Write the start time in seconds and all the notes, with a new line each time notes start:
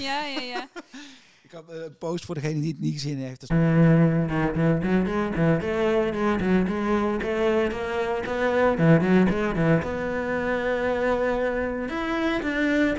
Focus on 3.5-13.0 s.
3.50 E3
4.28 D#3
4.55 E3
4.83 F#3
5.06 G#3
5.35 E3
5.61 A3
6.13 G#3
6.40 F#3
6.67 G#3
7.22 A3
7.71 A#3
8.26 B3
8.78 E3
9.00 F#3
9.29 G#3
9.55 E3
9.82 B3
11.89 E4
12.42 D4